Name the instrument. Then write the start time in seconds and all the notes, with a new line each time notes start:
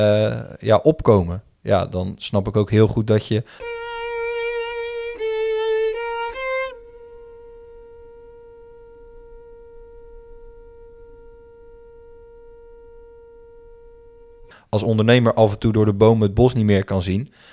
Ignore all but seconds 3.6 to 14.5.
violin
3.60 A#4
5.18 A4
5.93 A#4
6.33 C5
6.71 A#4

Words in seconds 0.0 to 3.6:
ja, opkomen. Ja, dan snap ik ook heel goed dat je